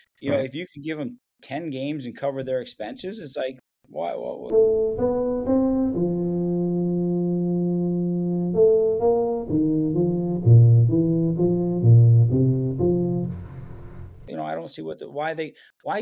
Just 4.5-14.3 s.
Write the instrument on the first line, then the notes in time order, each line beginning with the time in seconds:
tuba
4.50 A3
4.97 B3
5.46 C4
5.94 F3
8.54 A3
8.99 A#3
9.49 D#3
9.94 F3
10.45 A#2
10.88 E3
11.37 F3
11.82 A#2
12.30 C3
12.79 F3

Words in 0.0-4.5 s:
You know, if you could give them ten games and cover their expenses, it's like why? Well,